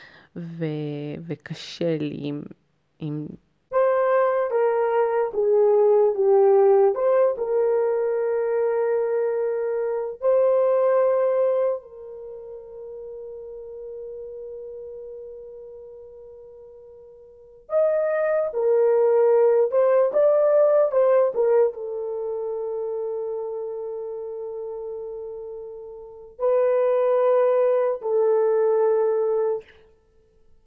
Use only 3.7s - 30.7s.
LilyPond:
\new Staff \with { instrumentName = "horn" } { \time 4/4 \tempo 4 = 74 c''4 ais'4 gis'4 g'4 | c''8 ais'2.~ ais'8 | c''2 ais'2~ | ais'1~ |
ais'4~ ais'16 dis''4 ais'4. c''16~ | c''16 d''4 c''8 ais'8 a'4.~ a'16~ | a'1 | b'2 a'2 | }